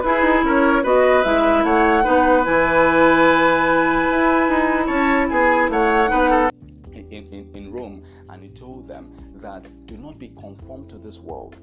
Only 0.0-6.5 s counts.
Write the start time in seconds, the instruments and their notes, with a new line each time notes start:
0.00 bassoon E4, clarinet E4, oboe G#4, flute B4
0.21 bassoon D#4
0.43 bassoon C#4, oboe A#4, flute C#5
0.82 bassoon B3, clarinet F#4, oboe B4, flute D#5
1.23 bassoon G#3, clarinet E4, flute E5
1.63 bassoon A3, oboe C#5, flute F#5
2.02 bassoon B3, clarinet D#4, oboe B4
2.43 bassoon E3, clarinet E4, flute G#5
4.09 bassoon E4
4.48 bassoon D#4
4.86 bassoon C#4, oboe C#5, flute A5
5.28 bassoon B3, oboe G#4, flute G#5
5.69 bassoon A3, oboe C#5, flute F#5
6.07 bassoon B3, clarinet D#4, oboe B4
6.30 oboe A4